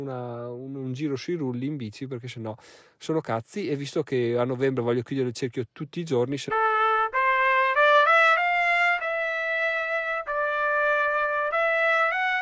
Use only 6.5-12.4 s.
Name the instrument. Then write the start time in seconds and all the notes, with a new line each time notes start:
trumpet
6.50 A4
7.12 C5
7.75 D5
8.05 E5
8.37 F5
9.00 E5
10.26 D5
11.51 E5
12.11 F#5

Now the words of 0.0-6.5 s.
una, un, un, giro sui rulli in bici perché sennò sono cazzi e visto che a novembre voglio chiudere il cerchio tutti i giorni se